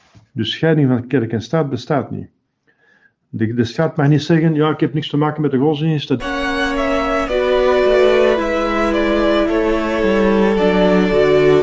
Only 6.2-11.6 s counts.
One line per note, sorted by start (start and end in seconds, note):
6.20 7.27 A#3
6.20 7.30 C#4
6.20 7.29 C#5
6.20 6.76 F#5
6.76 7.28 E5
7.27 7.82 B3
7.27 8.36 F#4
7.27 9.46 B4
7.27 8.37 D5
7.85 8.38 A3
8.36 9.47 G#3
8.36 10.54 E4
8.36 8.93 E5
8.93 9.47 D5
9.46 10.02 A3
9.46 11.63 A4
9.46 10.57 C#5
10.02 10.56 G3
10.56 11.10 F#3
10.56 11.12 D4
10.56 11.63 D5
11.12 11.63 D3
11.12 11.63 F#4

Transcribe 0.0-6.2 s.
Dus scheiding van kerk en staat bestaat niet. De, de mag niet zeggen, ja, ik heb niks te maken met de godsdienst, dat